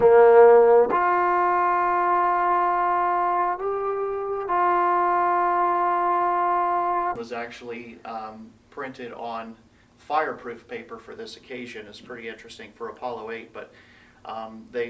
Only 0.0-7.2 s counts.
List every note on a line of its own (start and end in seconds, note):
0.00 0.89 A#3
0.91 3.58 F4
3.58 4.48 G4
4.48 7.16 F4